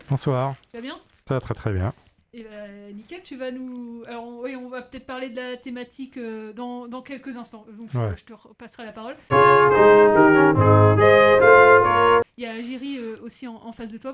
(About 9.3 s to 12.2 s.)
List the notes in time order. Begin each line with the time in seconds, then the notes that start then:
9.30 C#3 F4 G#4 C#5
9.69 D#4 C5
9.77 G#3
10.13 D#3 G4 A#4
10.34 C#4
10.54 G#2 C4 D#4 G#4
10.96 G#3 G#4 C5 D#5
11.38 A3 F4 F5
11.82 A#3 A#4 C#5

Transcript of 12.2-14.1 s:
Il y a Géry euh, aussi en, en face de toi.